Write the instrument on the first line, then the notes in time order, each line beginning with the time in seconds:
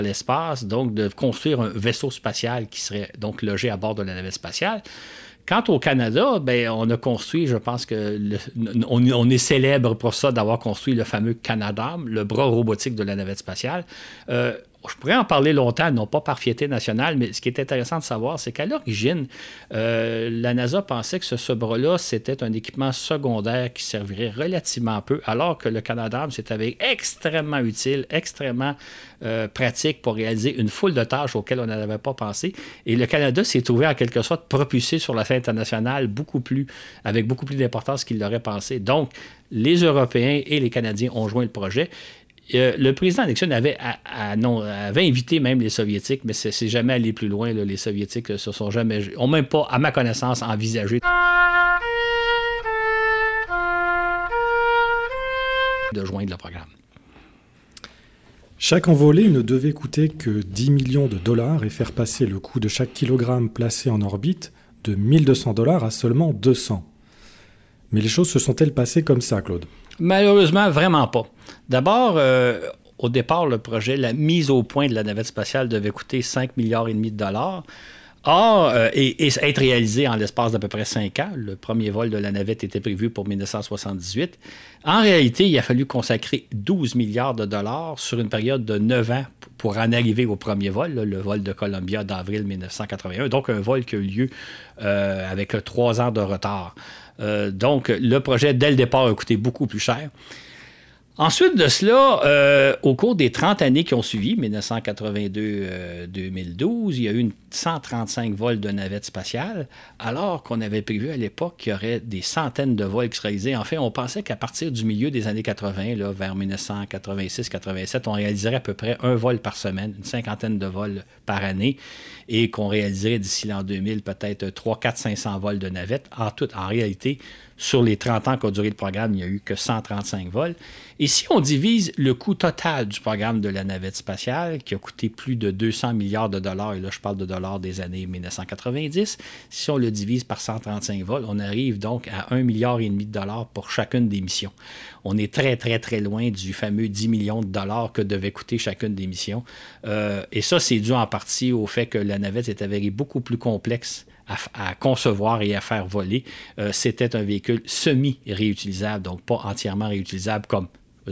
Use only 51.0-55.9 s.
oboe
51.02 F4
51.80 A#4
52.64 A4
53.48 F4
54.30 A#4
55.09 C5